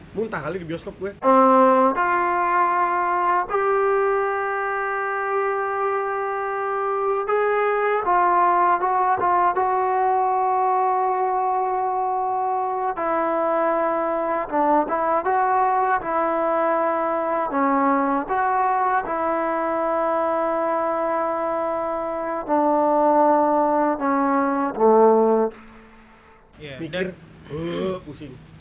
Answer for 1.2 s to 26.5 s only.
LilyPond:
\new Staff \with { instrumentName = "trombone" } { \time 4/4 \tempo 4 = 79 c'4 f'2 g'4~ | g'1 | gis'4 f'4 fis'8 f'8 fis'4~ | fis'2.~ fis'8 e'8~ |
e'4. d'8 e'8 fis'4 e'8~ | e'4. cis'4 fis'4 e'8~ | e'1 | d'2 cis'4 a4 | }